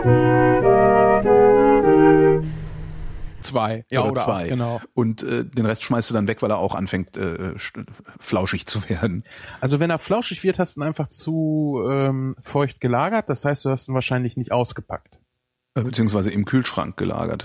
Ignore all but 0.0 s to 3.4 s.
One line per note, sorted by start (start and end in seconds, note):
0.00 0.61 B2
0.00 0.60 D#4
0.00 0.60 F#4
0.00 0.62 B4
0.60 1.21 G3
0.60 1.20 A#3
0.60 1.20 A#4
0.60 1.22 D#5
1.22 1.83 G#3
1.22 1.52 B3
1.22 1.81 G#4
1.22 1.81 B4
1.52 1.81 C#4
1.81 2.43 D#3
1.81 2.41 D#4
1.81 2.41 G4
1.81 2.41 A#4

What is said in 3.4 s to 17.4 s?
Zwei. Ja, oder, oder zwei. acht, genau. Und äh, den Rest schmeißt du dann weg, weil er auch anfängt, äh, flauschig zu werden. Also wenn er flauschig wird, hast du ihn einfach zu ähm, feucht gelagert. Das heißt, du hast ihn wahrscheinlich nicht ausgepackt. Äh, beziehungsweise im Kühlschrank gelagert.